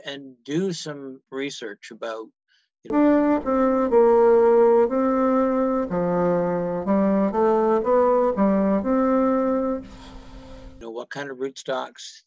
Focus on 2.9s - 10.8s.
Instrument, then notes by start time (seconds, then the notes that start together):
bassoon
2.90 D4
3.44 C4
3.90 A#3
4.88 C4
5.90 F3
6.85 G3
7.31 A3
7.83 B3
8.35 G3
8.82 C4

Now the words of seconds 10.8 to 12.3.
know, what kind of rootstocks